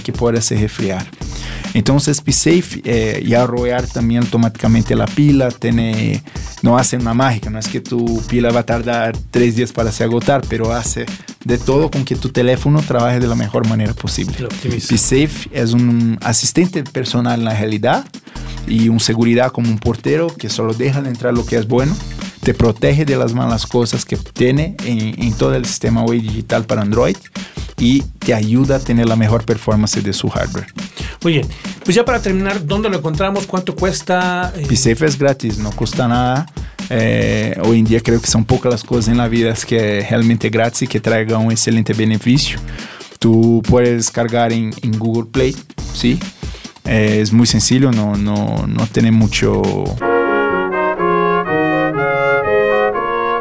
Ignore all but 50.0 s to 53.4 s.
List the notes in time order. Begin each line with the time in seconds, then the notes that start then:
50.00 A#3 C#4 F4 A#4
50.25 G#3
50.49 F#3 F#4
50.71 D#4 C5
50.96 F3 F4 G#4 C#5
51.44 D#3 F#4 A#4 D#5
51.69 C5
51.93 C#3 G#4 C#5 F5
52.42 G#3 C5 D#5
52.70 F#4
52.93 A#3 F4 A#4 C#5